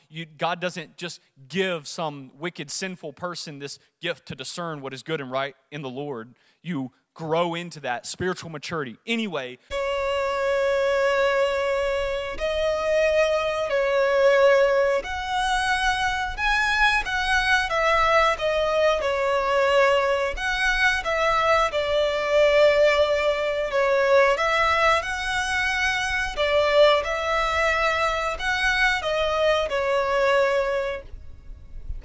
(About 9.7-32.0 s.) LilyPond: \new Staff \with { instrumentName = "violin" } { \time 4/4 \tempo 4 = 90 cis''1 | dis''2 cis''2 | fis''2 gis''4 fis''4 | e''4 dis''4 cis''2 |
fis''4 e''4 d''2~ | d''4 cis''4 e''4 fis''4~ | fis''4 d''4 e''2 | fis''4 dis''4 cis''2 | }